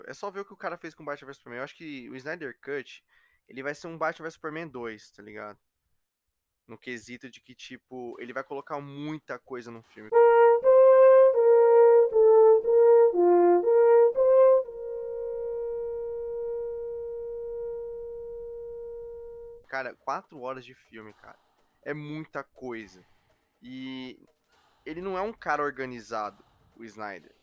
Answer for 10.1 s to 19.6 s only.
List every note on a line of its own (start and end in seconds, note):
10.12 10.62 A#4
10.62 11.34 C5
11.34 12.09 A#4
12.11 12.62 A4
12.64 13.13 A#4
13.13 13.63 F4
13.63 14.13 A#4
14.15 14.64 C5
14.64 19.65 A#4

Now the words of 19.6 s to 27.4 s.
Cara, quatro horas de filme, cara. É muita coisa. E ele não é um cara organizado, o Snyder.